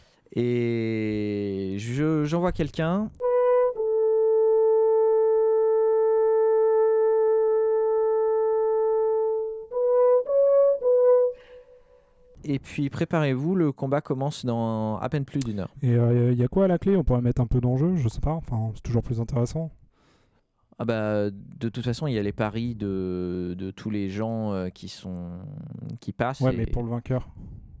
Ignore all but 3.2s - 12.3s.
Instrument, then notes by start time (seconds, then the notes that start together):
horn
3.20 B4
3.76 A4
9.71 B4
10.25 C#5
10.81 B4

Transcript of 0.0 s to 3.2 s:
Et je- j'envoie quelqu'un.